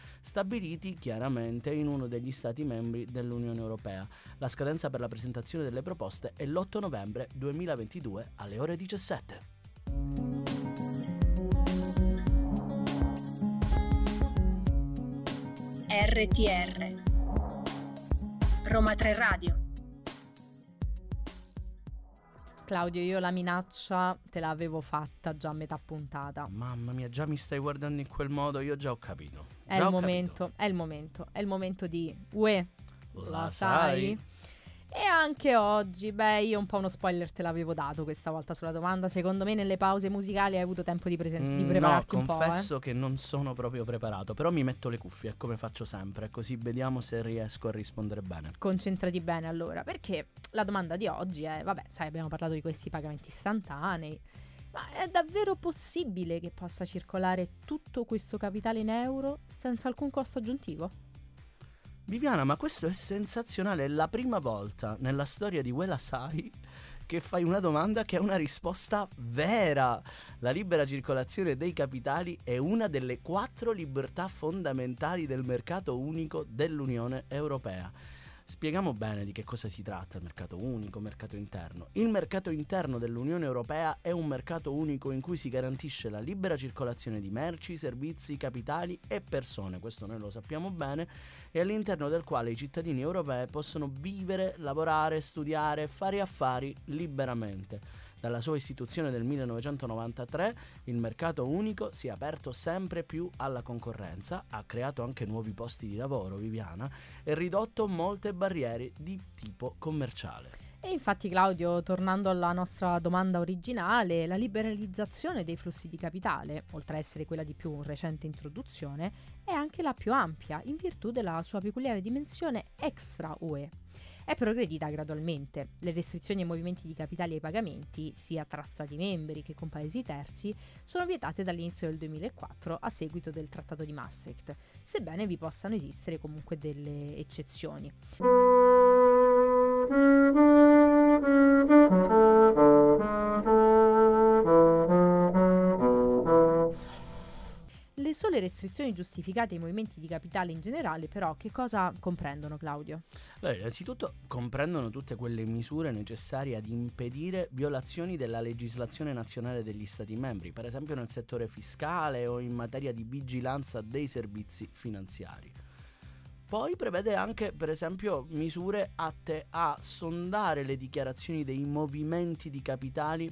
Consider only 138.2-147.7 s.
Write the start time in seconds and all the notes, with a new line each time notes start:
138.20 B3
139.89 C#4
140.33 D4
141.21 C#4
141.67 D4
141.89 F#3
142.07 A3
142.55 D3
142.97 G#3
143.44 A3
144.43 E3
144.87 F3
145.33 F#3
145.77 B2
146.24 E3